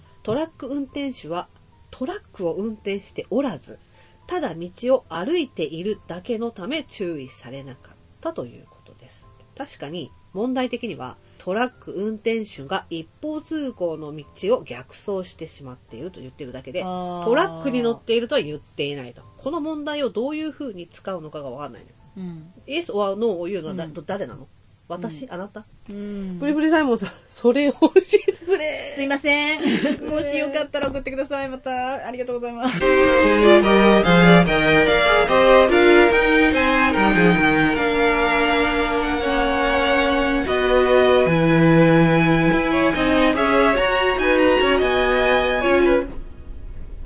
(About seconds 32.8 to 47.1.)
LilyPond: <<
  \new Staff \with { instrumentName = "violin" } { \time 4/4 \tempo 4 = 145 c''4. d''8 dis''4 f''4 | g''4 f''4 dis''4 f''4 | g''4 gis''4 g''2 | f''2. fis''4~ |
fis''2~ fis''8 dis''4.~ | dis''8 gis''2.~ gis''8~ | gis''4. e''4 ais''4 gis''8 | ais''4 gis''2. | }
  \new Staff \with { instrumentName = "violin" } { \time 4/4 g'4 gis'4 ais'4 c''8 d''8 | dis''4 d''4 c''4 ais'4~ | ais'4 c''4 ais'8 gis'8 ais'4~ | ais'2.~ ais'8 cis''8~ |
cis''2~ cis''8 b'4.~ | b'1 | cis''8 dis''4 cis''2 b'8~ | b'8 cis''8 dis''2 cis''8 b'8 | }
  \new Staff \with { instrumentName = "viola" } { \time 4/4 dis'4. f'8 g'4 gis'4 | ais'4. gis'8 g'4 f'4 | dis'1 | d'2.~ d'8 cis'8~ |
cis'2~ cis'8 fis'4.~ | fis'8 e'2.~ e'8~ | e'8 dis'4 gis'4 fis'4.~ | fis'2. f'4 | }
  \new Staff \with { instrumentName = "cello" } { \time 4/4 c'8 ais8 gis4 g4 f4 | dis4 ais4 c'4 d'4 | dis'4 c'4 g8 f8 dis4 | ais1~ |
ais2~ ais8 b4.~ | b8 e2. e'8~ | e'8 c'4 cis'4 fis'4 dis'8~ | dis'8 cis'8 b2 cis'4 | }
>>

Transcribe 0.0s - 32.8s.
トラック運転手はトラックを運転しておらずただ道を歩いているだけのため注意されなかったということです。確かに問題的にはトラック運転手が一方通行の道を逆走してしまっていると言ってるだけでトラックに乗っているとは言っていないと。この問題をどういうふうに使うのかがわかんないの。ようん。イエスはノーを言うのはだ、うん。誰なの？私、あなた？うん。ブリブリサイモンさんそれを教えてくれ。すいません。もしよかったら送ってください。またありがとうございます。